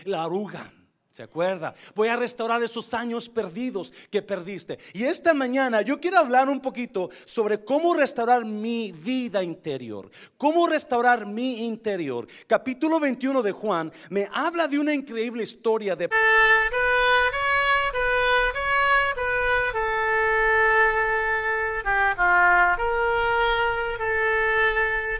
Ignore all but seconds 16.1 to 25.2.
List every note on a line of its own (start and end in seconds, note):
16.10 16.71 A4
16.71 17.32 B4
17.32 17.92 C#5
17.93 18.53 B4
18.54 19.14 C#5
19.16 19.73 B4
19.73 21.84 A4
21.84 22.14 G4
22.17 22.77 F4
22.77 23.98 A#4
23.98 25.20 A4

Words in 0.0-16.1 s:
la aruga. ¿Se acuerda? Voy a restaurar esos años perdidos que perdiste. Y esta mañana yo quiero hablar un poquito sobre cómo restaurar mi vida interior. Cómo restaurar mi interior. Capítulo 21 de Juan me habla de una increíble historia de